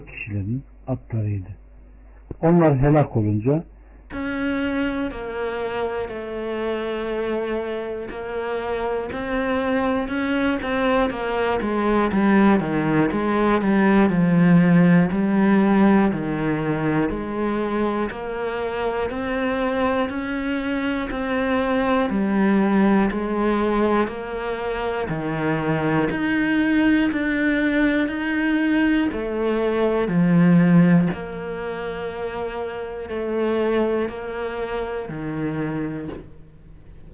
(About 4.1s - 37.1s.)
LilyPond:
\new Staff \with { instrumentName = "cello" } { \time 4/4 \tempo 4 = 60 cis'4 ais4 a2 | ais4 c'4 cis'8 c'8 ais8 gis8 | g8 dis8 gis8 g8 f4 g4 | dis4 gis4 ais4 c'4 |
cis'4 c'4 g4 gis4 | ais4 dis4 dis'4 d'4 | dis'4 a4 f4 ais4~ | ais4 a4 ais4 dis4 | }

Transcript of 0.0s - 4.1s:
kişilerin atlarıydı. Onlar helak olunca